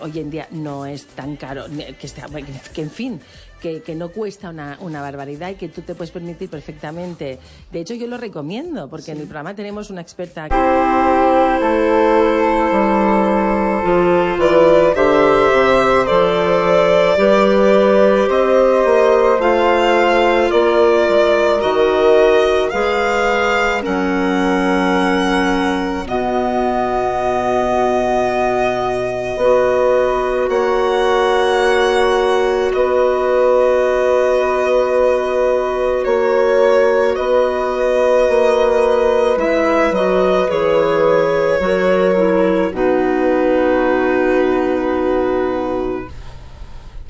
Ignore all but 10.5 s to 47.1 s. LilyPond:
<<
  \new Staff \with { instrumentName = "violin" } { \time 4/4 \tempo 4 = 54 c''2.~ c''8 d''8 | e''4 d''2 dis''4 | f''4 d''4 dis''4 f''4 | fis''2 dis''2~ |
dis''2 fis''2 | dis''2. cis''4 | dis''2 e''8 dis''8 cis''4~ | cis''4 b'2. | }
  \new Staff \with { instrumentName = "flute" } { \time 4/4 g'4 a'2~ a'8 b'8 | c''2 b'4 c''4~ | c''4 ais'2 b'4 | ais'2 fis'2~ |
fis'4 b'4 cis''2 | b'2. cis''4 | b'1 | ais'4 fis'2. | }
  \new Staff \with { instrumentName = "clarinet" } { \time 4/4 e'2. f'4 | g'4 a'4 g'2 | f'2 fis'4 gis'4 | cis'2 b2~ |
b4 fis'2.~ | fis'1~ | fis'2 e'8 fis'8 gis'4 | fis'8 e'8 dis'2. | }
  \new Staff \with { instrumentName = "bassoon" } { \time 4/4 c'4 a4 g4 f8 e8 | d8 c8 f4 g4 c'8 ais8 | a4 ais8 gis8 dis4 gis4 | fis2 b,2~ |
b,4 b4 ais2 | b2. ais4 | b4 ais4 gis8 fis8 e4 | fis4 b,2. | }
>>